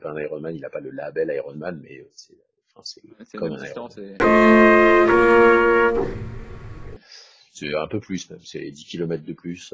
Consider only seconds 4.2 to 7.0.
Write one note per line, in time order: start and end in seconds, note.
4.20 5.09 A3
4.20 5.94 F4
4.20 5.07 C5
4.20 5.07 D#5
5.07 5.97 A#3
5.07 5.95 A#4
5.07 5.94 C#5